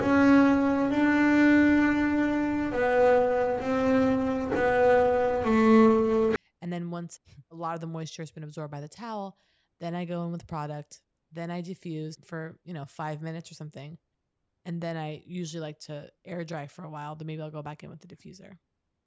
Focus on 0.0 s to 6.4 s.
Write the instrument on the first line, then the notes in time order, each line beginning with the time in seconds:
double bass
0.00 C#4
0.90 D4
2.72 B3
3.60 C4
4.55 B3
5.44 A3